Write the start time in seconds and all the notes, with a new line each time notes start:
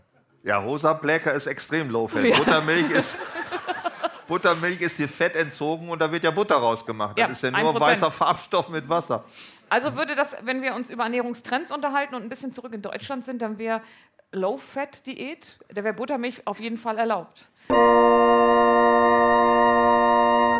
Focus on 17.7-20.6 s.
17.70 A#3 F4 D5 A#5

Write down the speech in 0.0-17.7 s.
Ja, rosa Bläcker ist extrem Low-Fat. Ja. Buttermilch ist. Buttermilch ist hier Fett entzogen und da wird ja Butter rausgemacht. Ja, das ist ja nur 1%. weißer Farbstoff mit Wasser. Also würde das, wenn wir uns über Ernährungstrends unterhalten und ein bisschen zurück in Deutschland sind, dann wäre Low-Fat-Diät, da wäre Buttermilch auf jeden Fall erlaubt.